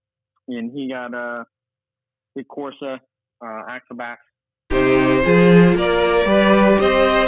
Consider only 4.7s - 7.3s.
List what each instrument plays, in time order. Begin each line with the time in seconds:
4.70 cello C3, viola D#4, violin G4 C5
5.21 cello F3, viola F4, violin G#4
5.74 cello A#3, violin A#4 D5
6.25 cello G3, viola G4, violin B4
6.79 cello C4, violin C5 D#5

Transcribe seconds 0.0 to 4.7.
And he got uh, Corsa uh, axle backs.